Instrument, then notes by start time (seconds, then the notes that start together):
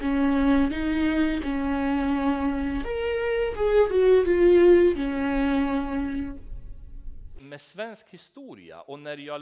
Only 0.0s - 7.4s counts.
viola
0.00 C#4
0.70 D#4
1.42 C#4
2.84 A#4
3.55 G#4
3.90 F#4
4.25 F4
4.95 C#4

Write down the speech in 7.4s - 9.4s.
med svensk historia och när jag